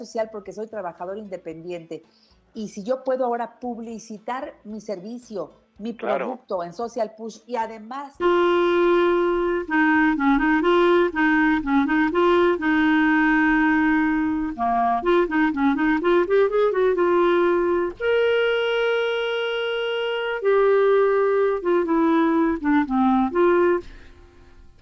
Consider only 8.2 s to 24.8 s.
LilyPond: \new Staff \with { instrumentName = "clarinet" } { \time 4/4 \tempo 4 = 123 f'2. dis'4 | cis'8 dis'8 f'4 dis'4 cis'8 dis'8 | f'4 dis'2.~ | dis'4 ais4 f'8 dis'8 cis'8 dis'8 |
f'8 g'8 gis'8 fis'8 f'2 | ais'1~ | ais'4 g'2~ g'8 f'8 | e'4. d'8 c'4 f'4 | }